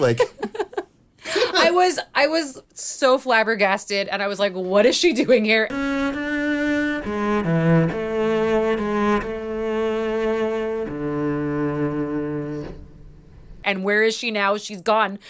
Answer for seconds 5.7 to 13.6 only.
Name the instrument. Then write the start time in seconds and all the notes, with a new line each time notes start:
cello
5.70 C#4
6.13 D4
7.04 G#3
7.44 E3
7.92 A3
8.78 G#3
9.22 A3
10.88 D3